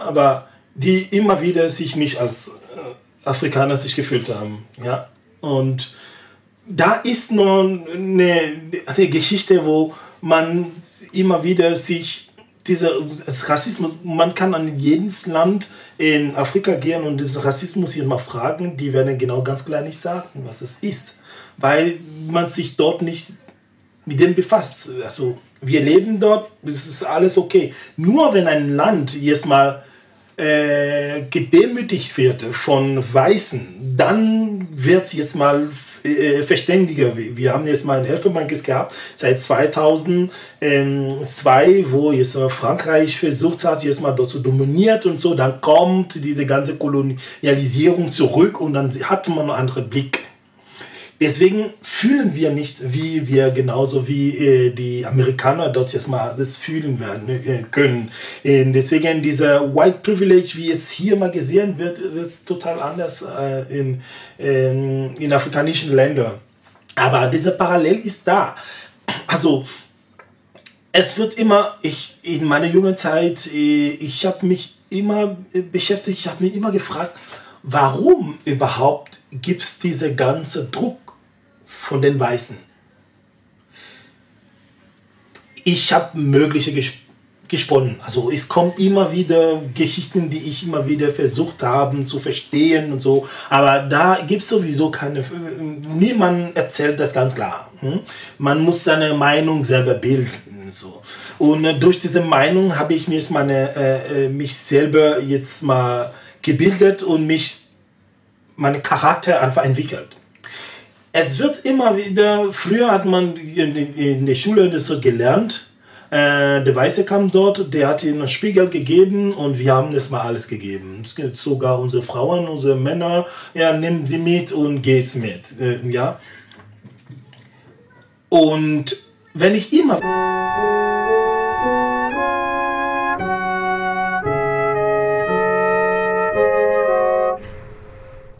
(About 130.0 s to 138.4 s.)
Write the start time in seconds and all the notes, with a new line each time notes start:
130.00 F#3 F#4 C#5 A5
130.56 G#3
131.05 A3
131.62 B3
132.10 C#4 F4 G#5
133.18 F#3 F#4 F#5
134.22 C#3 G#4 E5
134.75 D#5
135.27 F#3 A4
136.34 G#3 G#4 C5
136.87 F#4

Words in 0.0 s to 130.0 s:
aber die immer wieder sich nicht als äh, Afrikaner sich gefühlt haben. Ja? Und da ist noch eine, eine Geschichte, wo man immer wieder sich dieser Rassismus, man kann an jedes Land in Afrika gehen und diesen Rassismus hier mal fragen, die werden genau ganz klar nicht sagen, was es ist, weil man sich dort nicht mit dem befasst. Also wir leben dort, es ist alles okay. Nur wenn ein Land jetzt mal äh, gedemütigt wird von Weißen, dann wird es jetzt mal äh, verständiger. Wir haben jetzt mal ein Elfenbankes gehabt seit 2002, wo jetzt Frankreich versucht hat, jetzt mal dort zu dominiert und so. Dann kommt diese ganze Kolonialisierung zurück und dann hat man einen anderen Blick Deswegen fühlen wir nicht, wie wir genauso wie äh, die Amerikaner dort jetzt mal das fühlen werden äh, können. Äh, deswegen dieser White Privilege, wie es hier mal gesehen wird, ist total anders äh, in, in, in afrikanischen Ländern. Aber dieser Parallel ist da. Also es wird immer, ich in meiner jungen Zeit, äh, ich habe mich immer beschäftigt, ich habe mich immer gefragt, warum überhaupt gibt es diese ganze Druck von den Weißen. Ich habe mögliche gesp gesponnen. Also es kommt immer wieder Geschichten, die ich immer wieder versucht habe zu verstehen und so. Aber da gibt es sowieso keine. Niemand erzählt das ganz klar. Hm? Man muss seine Meinung selber bilden. So. Und äh, durch diese Meinung habe ich mich, meine, äh, äh, mich selber jetzt mal gebildet und mich, mein Charakter einfach entwickelt. Es wird immer wieder, früher hat man in, der Schule das so gelernt, äh, der Weiße kam dort, der hat ihnen einen Spiegel gegeben und wir haben das mal alles gegeben. Es gibt sogar unsere Frauen, unsere Männer, ja, nimm sie mit und geh's mit. Äh, ja. Und wenn ich immer